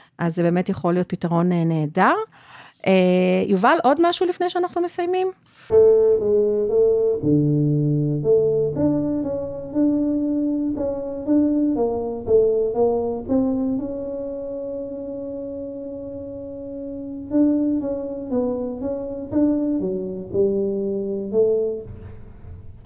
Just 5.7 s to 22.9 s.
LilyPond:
\new Staff \with { instrumentName = "tuba" } { \time 4/4 \tempo 4 = 119 a4 gis4 a4 d4~ | d4 a4 d'4 cis'4 | d'2 cis'4 d'4 | ais4 a4 ais4 c'4 |
cis'1~ | cis'2. d'4 | cis'4 b4 cis'4 d'4 | fis4 g2 a4 | }